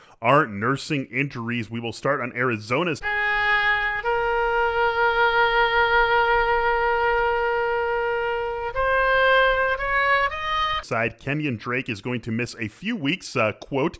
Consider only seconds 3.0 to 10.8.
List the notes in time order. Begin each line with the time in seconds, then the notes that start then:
3.02 G#4
4.03 A#4
8.74 C5
9.78 C#5
10.29 D#5